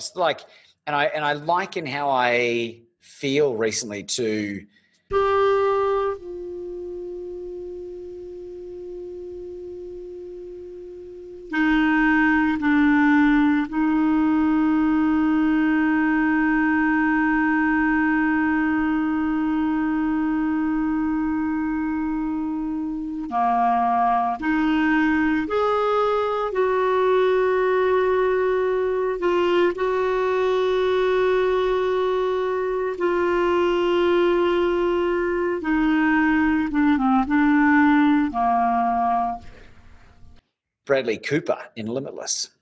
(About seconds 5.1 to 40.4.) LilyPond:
\new Staff \with { instrumentName = "clarinet" } { \time 4/4 \tempo 4 = 56 g'4 f'2.~ | f'2 dis'4 d'4 | dis'1~ | dis'1~ |
dis'4 ais4 dis'4 gis'4 | fis'2~ fis'8 f'8 fis'4~ | fis'2 f'2~ | f'8 dis'4 d'16 c'16 d'4 ais4 | }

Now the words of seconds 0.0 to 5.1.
It's like and I and I liken how I feel recently to